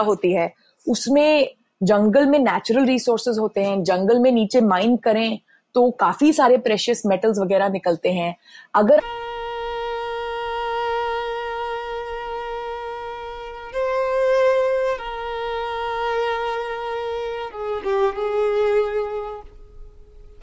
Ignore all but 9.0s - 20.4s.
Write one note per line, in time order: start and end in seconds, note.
9.00 13.72 A#4
13.72 14.98 C5
14.98 17.50 A#4
17.51 17.82 G#4
17.83 18.15 G4
18.15 19.42 G#4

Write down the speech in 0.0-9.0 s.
होती है। उसमें जंगल में नेचुरल रिसोर्सेज होते हैं, जंगल में नीचे माइन करें तो काफ़ी सारे प्रेशियस मेटल्स वगैरह निकलते हैं। अगर